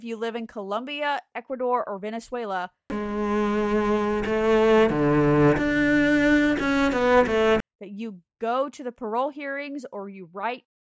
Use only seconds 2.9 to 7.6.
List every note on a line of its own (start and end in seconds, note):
2.90 4.23 G#3
4.25 4.90 A3
4.90 5.56 D3
5.57 6.57 D4
6.59 6.92 C#4
6.92 7.25 B3
7.26 7.60 A3